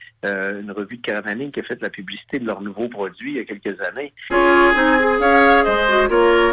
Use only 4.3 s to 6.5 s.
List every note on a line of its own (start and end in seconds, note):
4.30 4.73 C#4
4.30 4.74 F4
4.30 5.17 G#4
4.30 4.73 C#5
4.73 5.19 C4
4.73 4.97 D#4
4.73 5.17 G#5
4.99 5.88 G#4
5.19 5.64 C#4
5.19 5.64 C#5
5.19 5.63 F5
5.63 6.09 G#3
5.63 6.09 C5
5.63 6.08 D#5
5.88 6.08 F#4
6.08 6.53 A#3
6.08 6.53 F4
6.08 6.53 A#4
6.08 6.53 C#5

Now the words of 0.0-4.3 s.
euh, une revue de caravaning qui a fait de la publicité de leurs nouveaux produits il y a quelques années